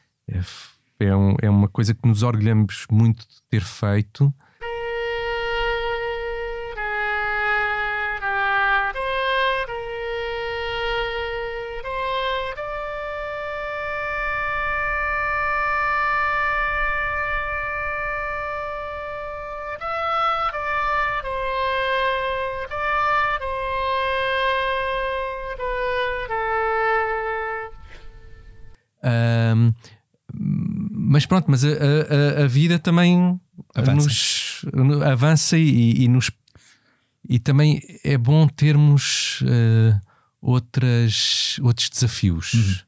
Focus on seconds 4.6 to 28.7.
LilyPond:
\new Staff \with { instrumentName = "oboe" } { \time 4/4 \tempo 4 = 83 ais'2. gis'4~ | gis'4 g'4 c''4 ais'4~ | ais'2 c''4 d''4~ | d''1~ |
d''1~ | d''4 e''4 d''4 c''4~ | c''4 d''4 c''2~ | c''4 b'4 a'2 | }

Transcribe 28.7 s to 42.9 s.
Ahm, mas pronto, mas a, a- a- a vida também Avança. nos avança e, e nos e também é bom termos eh, outras, outros desafios.